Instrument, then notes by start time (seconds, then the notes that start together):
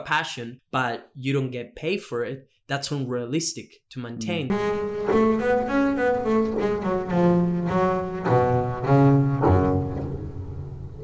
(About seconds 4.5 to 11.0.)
double bass
4.50 G#3
5.11 A3
5.40 B3
5.68 C#4
5.97 B3
6.24 A3
6.60 G#3
6.82 F#3
7.10 F3
7.69 F#3
8.28 B2
8.85 C#3
9.45 F#2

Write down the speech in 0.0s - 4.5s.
passion but you don't get paid for it that's unrealistic to maintain mm.